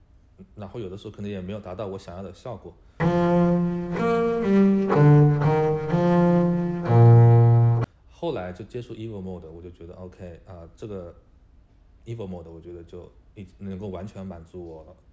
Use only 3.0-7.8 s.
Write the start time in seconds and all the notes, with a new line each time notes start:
3.00 F3
3.97 A#3
4.42 G3
4.94 D3
5.44 D#3
5.90 F3
6.86 A#2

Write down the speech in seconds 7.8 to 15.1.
后来就接触 Evil Mode，我就觉得 OK 啊，这个 Evil Mode 我觉得就一能够完全满足我